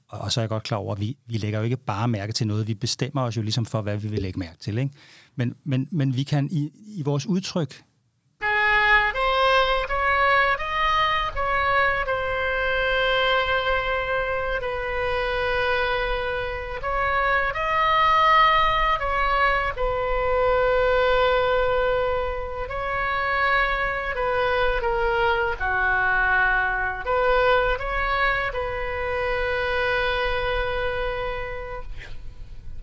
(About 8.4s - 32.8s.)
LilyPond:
\new Staff \with { instrumentName = "oboe" } { \time 4/4 \tempo 4 = 82 gis'4 c''4 cis''4 dis''4 | cis''4 c''2.~ | c''8 b'2. cis''8~ | cis''8 dis''2 cis''4 b'8~ |
b'2.~ b'8 cis''8~ | cis''4. b'4 ais'4 fis'8~ | fis'4. b'4 cis''4 b'8~ | b'1 | }